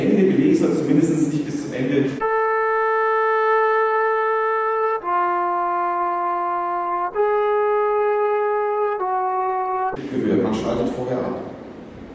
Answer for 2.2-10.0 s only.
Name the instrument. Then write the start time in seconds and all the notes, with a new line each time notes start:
trombone
2.20 A4
5.01 F4
7.14 G#4
8.99 F#4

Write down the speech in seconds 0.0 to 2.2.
Ende gelesen oder zumindest nicht bis zum Ende